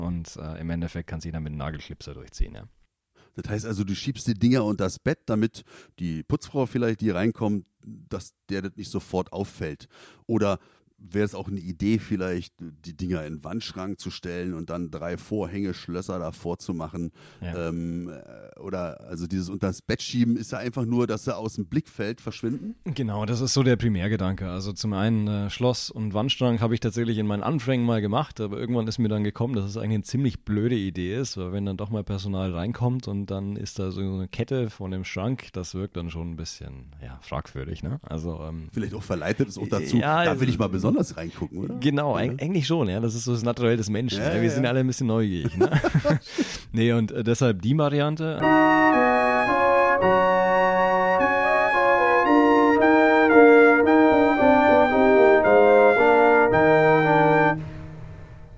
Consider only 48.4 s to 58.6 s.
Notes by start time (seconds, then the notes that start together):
48.40 D#4 F#4 D#5 A#5
48.91 B3 G#5
49.46 C#4 F4 C#5
50.00 F#3 F#4 A#5
51.19 C#4 G#5
51.43 D#5
51.72 F4 C#5
51.98 B4
52.25 D4 A#4 A#5
52.75 D#4 G5
53.28 A#3 D4 F5
53.83 D#4 G5
54.11 D4
54.36 C4 D4 D5
54.69 B3
54.89 C4 D#4 G4
55.16 A#3
55.43 G#3 C5 F5
55.96 A#3 D4 A#4
56.50 D#3 D#4 G5
57.04 D4